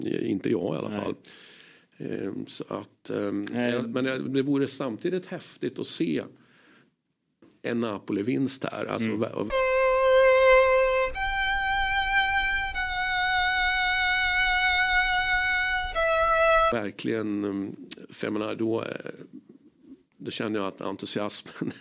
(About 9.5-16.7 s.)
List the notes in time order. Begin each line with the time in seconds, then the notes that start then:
9.50 C5
11.14 G5
12.74 F#5
15.94 E5